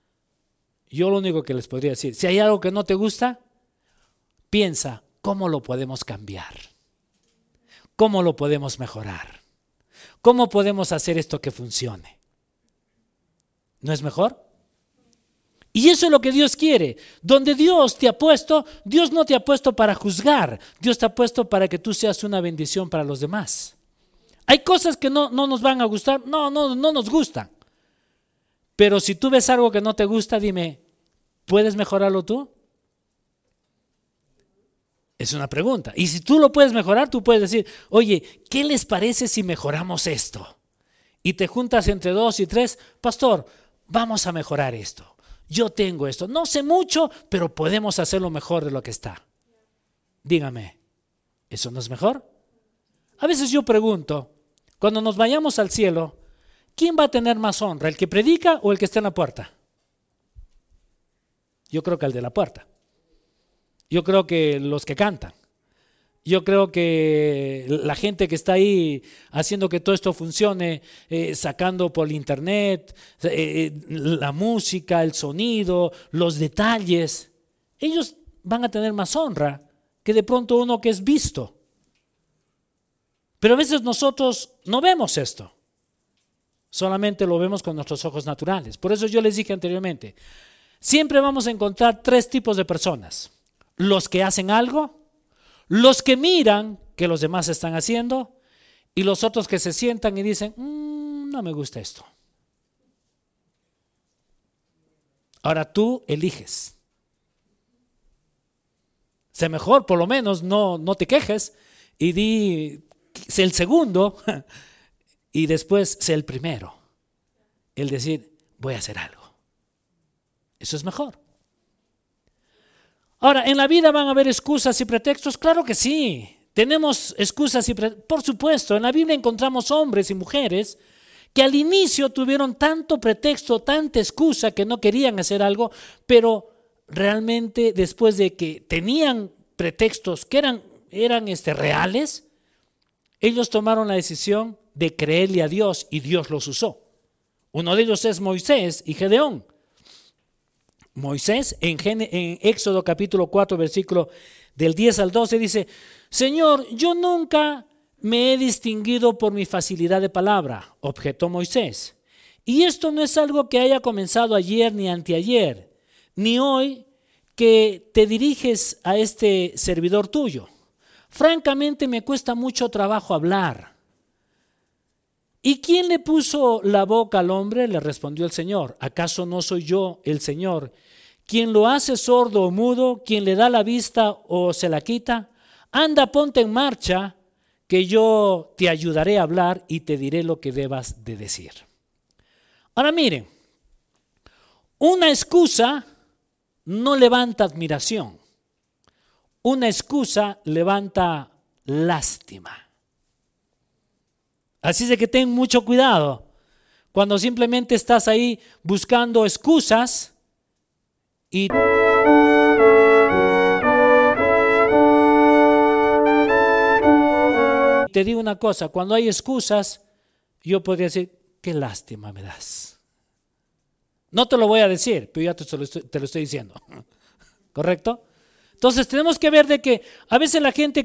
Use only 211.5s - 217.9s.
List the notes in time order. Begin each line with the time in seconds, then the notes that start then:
211.50 C#4 E4 A4 E5
212.02 D4 F#5
212.56 A3 C#4 E5
213.08 F#3 A#4 F#5
213.61 B3 D4 B4 D5
214.15 C#4 E4 A4 E5
214.68 D4 F#5
216.05 G5
216.26 C#4 E4 A5
216.79 D4 F#5
217.09 B4
217.32 A#3 C#4 C#5